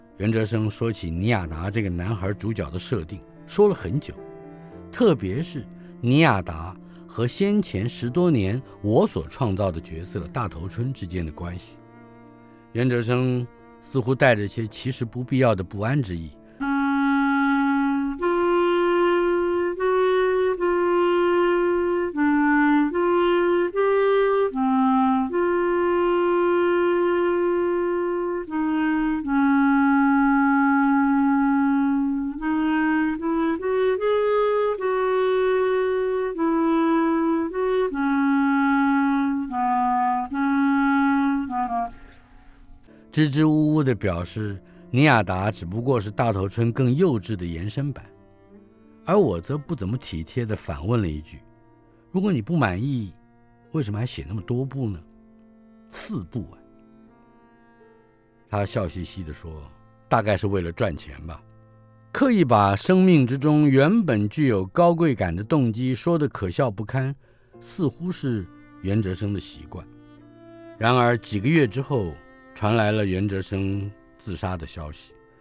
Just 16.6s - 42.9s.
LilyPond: \new Staff \with { instrumentName = "clarinet" } { \time 4/4 \tempo 4 = 76 cis'2 f'2 | fis'4 f'2 d'4 | f'4 g'4 c'4 f'4~ | f'2. dis'4 |
cis'1 | dis'4 e'8 fis'8 gis'4 fis'4~ | fis'4 e'4. fis'8 cis'4~ | cis'4 b4 cis'4. b16 ais16 | }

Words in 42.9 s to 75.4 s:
支支吾吾地表示尼亚达只不过是大头春更幼稚的延伸版，而我则不怎么体贴地反问了一句：“如果你不满意，为什么还写那么多部呢？四部啊？”他笑嘻嘻地说：“大概是为了赚钱吧，刻意把生命之中原本具有高贵感的动机说得可笑不堪，似乎是袁哲生的习惯。”然而几个月之后，传来了袁哲生自杀的消息，